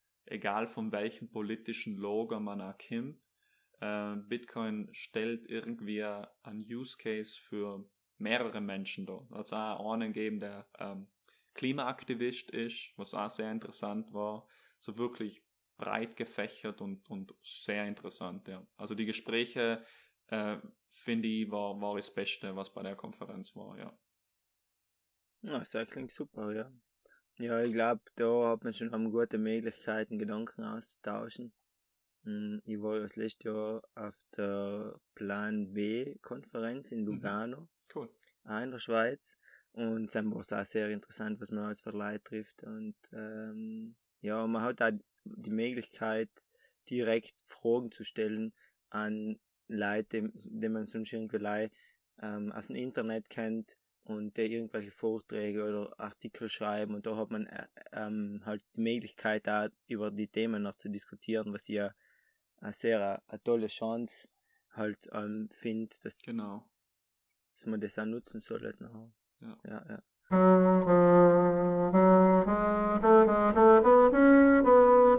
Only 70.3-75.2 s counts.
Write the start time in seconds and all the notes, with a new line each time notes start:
70.31 F#3
70.85 F3
71.92 F#3
72.45 G#3
73.02 A3
73.26 G#3
73.54 A3
73.83 B3
74.11 C#4
74.63 B3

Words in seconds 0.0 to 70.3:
egal von welchem politischen Logo man kommt. Äh, Bitcoin stellt irgendwie einen Use Case für mehrere Menschen da. Also auch einen geben, der ähm, Klimaaktivist ist, was auch sehr interessant war. So wirklich breit gefächert und, und sehr interessant, ja. Also die Gespräche, äh, finde ich, war, war das Beste, was bei der Konferenz war, ja. Ja, das klingt super, ja. Ja, ich glaube, da hat man schon am gute Möglichkeiten, Gedanken auszutauschen. Hm, Ich war ja das letzte Jahr auf der Plan B-Konferenz in Lugano, Cool. auch in der Schweiz. Und dann war es auch sehr interessant, was man als Leute trifft. Und ähm, ja, man hat auch die Möglichkeit, direkt Fragen zu stellen an Leute, die man sonst irgendwie ähm, aus dem Internet kennt und die irgendwelche Vorträge oder Artikel schreiben und da hat man äh, ähm, halt die Möglichkeit da über die Themen noch zu diskutieren, was ich ja eine sehr eine tolle Chance halt ähm, finde, dass, Genau. Dass man das auch nutzen sollte. Noch. Ja. ja, ja.